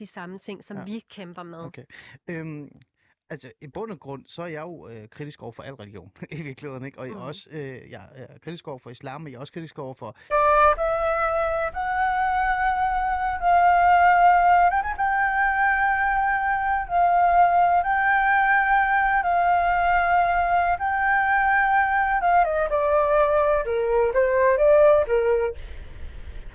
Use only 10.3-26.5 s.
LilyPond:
\new Staff \with { instrumentName = "flute" } { \time 4/4 \tempo 4 = 126 d''4 e''2 fis''4~ | fis''2~ fis''8 f''4.~ | f''4~ f''16 g''16 gis''16 g''2~ g''16~ | g''4.~ g''16 f''2 g''16~ |
g''2~ g''8. f''4~ f''16~ | f''2 g''2~ | g''4 f''8 dis''8 d''2 | ais'4 c''4 d''4 ais'4 | }